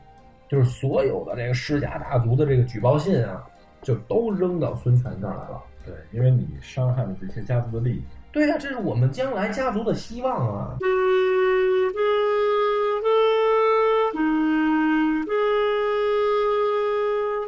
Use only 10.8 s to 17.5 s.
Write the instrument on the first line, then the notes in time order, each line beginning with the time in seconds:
clarinet
10.80 F#4
11.93 G#4
13.02 A4
14.13 D#4
15.26 G#4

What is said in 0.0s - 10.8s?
就是所有的这个世家大族的这个举报信啊，就都扔到孙权这儿来了。对，因为你伤害了这些家族的利益。对呀、这是我们将来家族的希望啊！